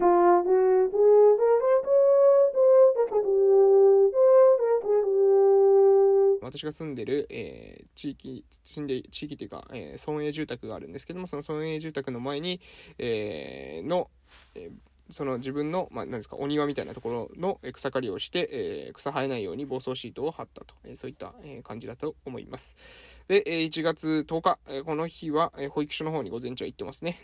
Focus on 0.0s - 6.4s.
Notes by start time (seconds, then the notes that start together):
0.00 F4
0.45 F#4
0.92 G#4
1.38 A#4
1.60 C5
1.84 C#5
2.53 C5
2.95 A#4
3.11 G#4
3.23 G4
4.12 C5
4.58 A#4
4.84 G#4
5.03 G4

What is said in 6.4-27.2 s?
私が住んでる、えー、地域、住んで、地域というか、えー、村営住宅があるんですけども、その村営住宅の前に、えー、の、えーその自分の、まあ、何ですか、お庭みたいなところの草刈りをして、えー、草生えないように防草シートを貼ったと、えー、そういった、えー、感じだと思います。で、えー、1月10日、えー、この日は、えー、保育所の方に午前中は行ってますね。